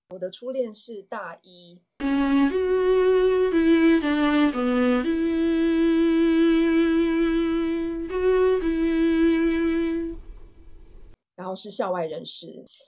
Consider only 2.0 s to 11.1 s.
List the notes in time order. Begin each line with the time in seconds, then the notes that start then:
2.00 C#4
2.50 F#4
3.52 E4
4.01 D4
4.53 B3
5.03 E4
8.09 F#4
8.61 E4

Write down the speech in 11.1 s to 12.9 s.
然后是校外人士。